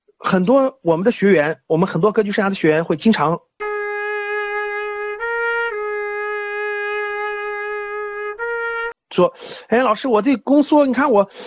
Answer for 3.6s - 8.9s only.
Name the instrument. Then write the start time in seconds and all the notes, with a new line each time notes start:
trumpet
3.60 G#4
5.19 A#4
5.71 G#4
8.38 A#4